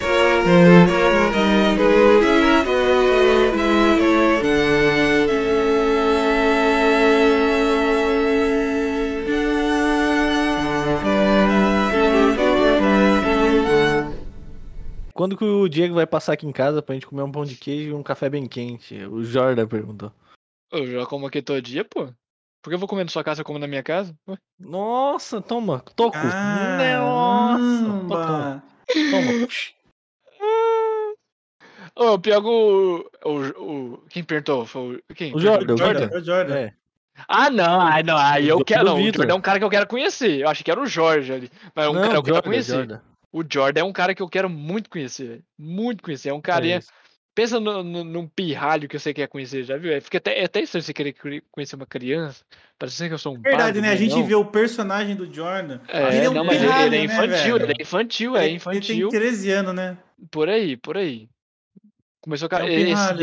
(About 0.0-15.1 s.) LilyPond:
<<
  \new Staff \with { instrumentName = "violin" } { \time 4/4 \tempo 4 = 136 cis''4 c''4 cis''4 dis''4 | b'4 e''4 dis''2 | e''4 cis''4 fis''2 | e''1~ |
e''1~ | e''4 fis''2.~ | fis''4 d''4 e''2 | d''4 e''2 fis''4 | }
  \new Staff \with { instrumentName = "violin" } { \time 4/4 ais'4. a'8 ais'2 | gis'4. ais'8 b'2~ | b'4 a'2.~ | a'1~ |
a'1~ | a'1~ | a'4 b'2 a'8 g'8 | fis'4 b'4 a'2 | }
  \new Staff \with { instrumentName = "viola" } { \time 4/4 f'2. dis'4~ | dis'4 e'4 fis'2 | e'2 d'2 | cis'1~ |
cis'1~ | cis'4 d'2.~ | d'2. cis'4 | d'2 cis'4 a4 | }
  \new Staff \with { instrumentName = "cello" } { \time 4/4 ais4 f4 ais8 gis8 g4 | gis4 cis'4 b4 a4 | gis4 a4 d2 | a1~ |
a1~ | a4 d'2. | d4 g2 a4 | b8 a8 g4 a4 d4 | }
>>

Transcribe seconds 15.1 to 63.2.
quando que o Diego vai passar aqui em casa pra gente comer um pão de queijo e um café bem quente? O Jordan perguntou. Eu já como aqui todo dia, pô. Por que eu vou comer na sua casa, eu como na minha casa? Nossa, toma, toco. Nossa, toma. Toma. Oh, pior o, o, o. Quem perguntou? Foi o, quem? O Jordan. O Jordan. O Jordan. É. Ah, não, ah, não, aí eu quero. Não, o Jordan é um cara que eu quero conhecer. Eu achei que era o Jorge ali. Mas é um não, cara que eu quero conhecer. Jordan. O Jordan é um cara que eu quero muito conhecer, muito conhecer. É um carinha. É pensa no, no, num pirralho que você quer conhecer, já viu? É, fica até, é até estranho você querer conhecer uma criança. Parece que eu sou um Verdade, né? A gente vê o personagem do Jordan. É, ele é, um não, pirralho, ele é né, infantil, né, ele é infantil, é infantil. Ele tem 13 anos, né? Por aí, por aí. Começou a. É um pirralho,